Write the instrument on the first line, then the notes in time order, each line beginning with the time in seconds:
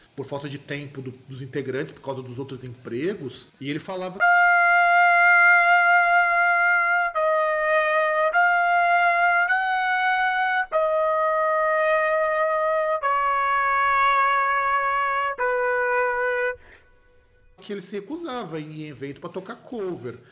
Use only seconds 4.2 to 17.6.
trumpet
4.20 F5
7.14 D#5
8.32 F5
9.48 F#5
10.71 D#5
13.01 C#5
15.38 B4